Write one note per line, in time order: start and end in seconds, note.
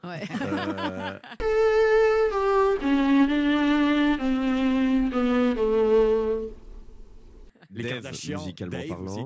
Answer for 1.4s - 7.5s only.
1.40 2.31 A4
2.31 2.77 G4
2.81 3.28 C#4
3.28 4.18 D4
4.18 5.10 C4
5.11 5.56 B3
5.56 6.48 A3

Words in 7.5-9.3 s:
les Dave, Kardashians, musicalement Dave parlant.